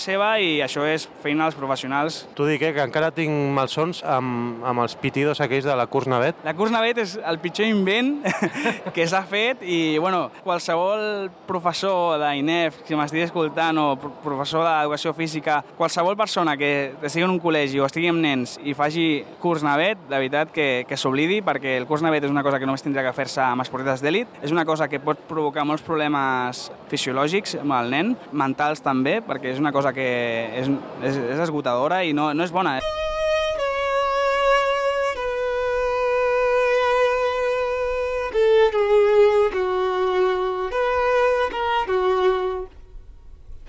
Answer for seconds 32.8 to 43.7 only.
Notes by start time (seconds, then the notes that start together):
32.80 D#5
33.58 C#5
35.15 B4
38.33 A4
38.72 G#4
39.53 F#4
40.71 B4
41.51 A#4
41.87 F#4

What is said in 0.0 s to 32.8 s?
seva i això és feina dels professionals. Tu dic eh, que encara tinc malsons amb, amb els pitidos aquells de la curs navet. La curs navet és el pitjor invent que s'ha fet i, bueno, qualsevol professor d'INEF, si m'estigui escoltant, o professor d'educació física, qualsevol persona que estigui en un col·legi o estigui amb nens i faci curs navet, de veritat que, que s'oblidi, perquè el curs navet és una cosa que només tindrà que fer fer-se amb esportistes d'elit. És una cosa que pot provocar molts problemes fisiològics amb el nen, mentals també, perquè és una cosa que és, és, és esgotadora i no, no és bona.